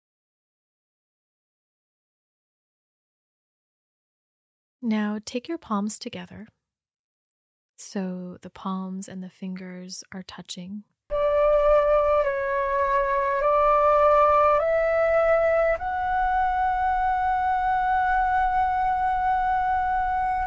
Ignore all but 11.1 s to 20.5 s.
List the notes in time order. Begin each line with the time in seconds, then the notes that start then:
11.10 D5
12.23 C#5
13.41 D5
14.59 E5
15.78 F#5